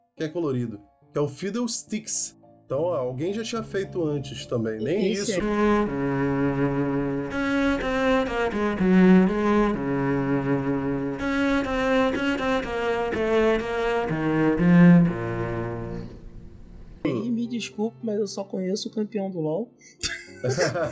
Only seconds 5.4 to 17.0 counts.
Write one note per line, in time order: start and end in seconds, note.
5.40 5.87 G#3
5.87 7.31 C#3
7.31 7.79 C#4
7.81 8.27 C4
8.27 8.51 A#3
8.52 8.76 G#3
8.79 9.27 F#3
9.27 9.74 G#3
9.74 11.19 C#3
11.19 11.64 C#4
11.64 12.13 C4
12.15 12.39 C#4
12.39 12.63 C4
12.63 13.12 A#3
13.14 13.59 A3
13.59 14.08 A#3
14.09 14.58 D#3
14.58 15.06 F3
15.08 16.05 A#2